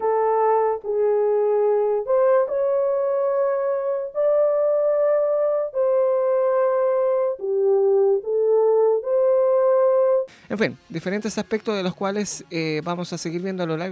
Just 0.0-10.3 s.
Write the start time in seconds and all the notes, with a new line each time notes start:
0.00 A4
0.84 G#4
2.05 C5
2.48 C#5
4.14 D5
5.73 C5
7.39 G4
8.23 A4
9.02 C5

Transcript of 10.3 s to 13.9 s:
En fin, diferentes aspectos de los cuales eh, vamos a seguir viendo a lo largo